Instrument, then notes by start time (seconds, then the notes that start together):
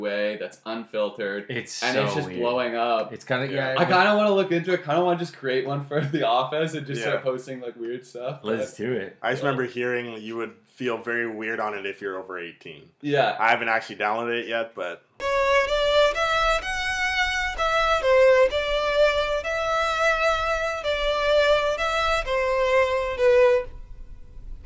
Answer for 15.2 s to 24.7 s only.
violin
15.20 C#5
15.67 D5
16.14 E5
16.62 F#5
17.58 E5
18.02 C5
18.50 D5
19.43 E5
20.83 D5
21.77 E5
22.25 C5
23.17 B4